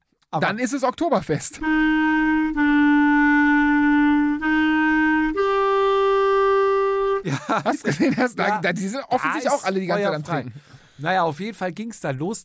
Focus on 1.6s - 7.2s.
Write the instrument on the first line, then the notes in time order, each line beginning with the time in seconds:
clarinet
1.61 D#4
2.54 D4
4.39 D#4
5.33 G4